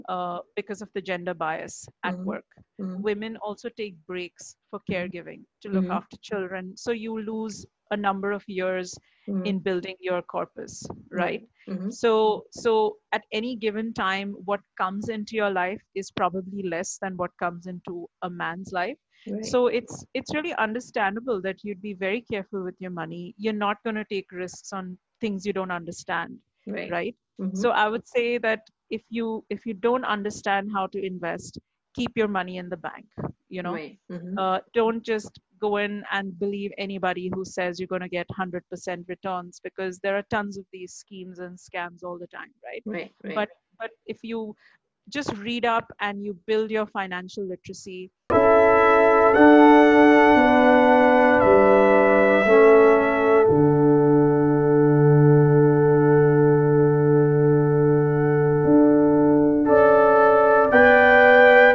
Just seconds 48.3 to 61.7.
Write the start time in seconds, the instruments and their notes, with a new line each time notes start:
48.30 tuba C#4, trombone E4, horn A4, trumpet E5
49.34 trombone D4, tuba D4, trumpet F#5
50.35 tuba B3, horn B4
51.40 tuba G3, trumpet E5
52.44 tuba A3, trombone C#4, horn A4
53.45 tuba D3, trombone D4, trumpet F#5
58.64 tuba D4
59.65 tuba C#4, trombone A4, horn D5
60.71 tuba B3, trombone B4, trumpet G5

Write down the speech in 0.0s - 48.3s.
Uh, because of the gender bias at mm-hmm. work. Mm-hmm. Women also take breaks for caregiving to look after children. So you lose a number of years mm-hmm. in building your corpus right mm-hmm. so so at any given time what comes into your life is probably less than what comes into a man's life right. so it's it's really understandable that you'd be very careful with your money you're not going to take risks on things you don't understand right, right? Mm-hmm. so i would say that if you if you don't understand how to invest keep your money in the bank you know right. mm-hmm. uh, don't just go in and believe anybody who says you're going to get 100% returns because there are tons of these schemes and scams all the time right right, right. but but if you just read up and you build your financial literacy